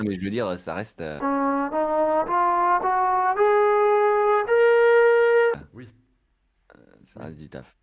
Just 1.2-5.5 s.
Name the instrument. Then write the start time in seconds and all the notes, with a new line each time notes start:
trombone
1.20 C#4
1.71 D#4
2.26 F4
2.82 F#4
3.36 G#4
4.47 A#4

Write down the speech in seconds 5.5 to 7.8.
Oui, ça reste du taf.